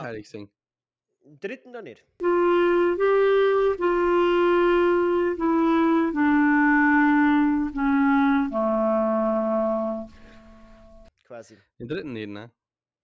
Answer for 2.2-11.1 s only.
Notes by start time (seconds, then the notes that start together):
2.20 F4
2.96 G4
3.78 F4
5.37 E4
6.12 D4
7.73 C#4
8.49 A3